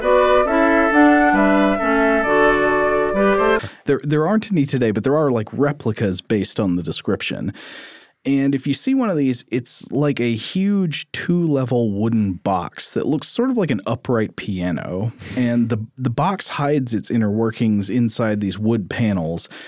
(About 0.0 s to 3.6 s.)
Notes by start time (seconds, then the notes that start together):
0.00 B3 F#4 B4 D5
0.45 C#4 E4 A4 E5
0.91 D4 F#5
1.32 G3 B4 E5
1.78 A3 C#4 A4
2.22 D3 F#4 D5
3.13 G3 G4 B4
3.36 A3 C5